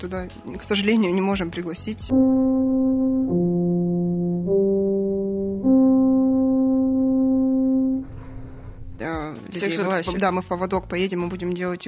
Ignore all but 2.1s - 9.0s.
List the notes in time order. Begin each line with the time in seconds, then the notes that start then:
2.10 C4
3.29 F3
4.45 G3
5.62 C4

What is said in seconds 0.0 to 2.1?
туда, к сожалению, не можем пригласить